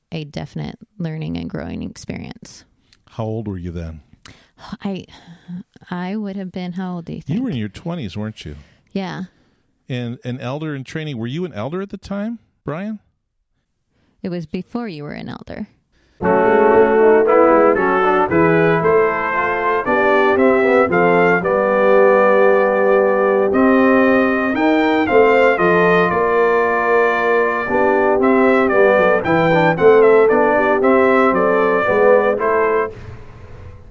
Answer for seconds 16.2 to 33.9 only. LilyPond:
<<
  \new Staff \with { instrumentName = "trumpet" } { \time 4/4 \tempo 4 = 115 fis'2 e'4 a'4 | b'4 c''2 d''4 | e''4 f''4 d''2~ | d''2 dis''2 |
g''4 f''4 dis''4 d''4~ | d''2. e''4 | d''4 g''4 fis''8 e''8 d''4 | e''4 d''2 c''4 | }
  \new Staff \with { instrumentName = "horn" } { \time 4/4 cis'4. dis'8 e'4 fis'4 | gis'4 a'2 g'4~ | g'4 a'4 g'2~ | g'1 |
ais'4 c''4 a'4 ais'4~ | ais'2 g'2~ | g'8 a'8 b'4 a'4. g'8~ | g'4 a'4 b'4 a'4 | }
  \new Staff \with { instrumentName = "trombone" } { \time 4/4 a2 b4 cis'8 d'8 | e'2 f'4 d'4 | c'8 b8 c'4 b2~ | b2 c'2 |
dis'4 c'4 f'2~ | f'2 d'4 c'4 | b4 e'8 d'8 c'4 d'4 | c'2 b4 e'4 | }
  \new Staff \with { instrumentName = "tuba" } { \time 4/4 fis8 gis8 a4. gis8 fis4 | e4 a2 b4 | c'4 f4 g2~ | g2 c'2 |
dis'4 a4 f4 ais4~ | ais2 b4 c'4 | g8 fis8 e4 a4 b4 | c'4 fis4 gis4 a4 | }
>>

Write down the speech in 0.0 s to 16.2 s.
a definite learning and growing experience. How old were you then? I I would have been how old do you think? You were in your twenties, weren't you? Yeah and an elder in training. Were you an elder at the time, Brian? It was before you were an elder.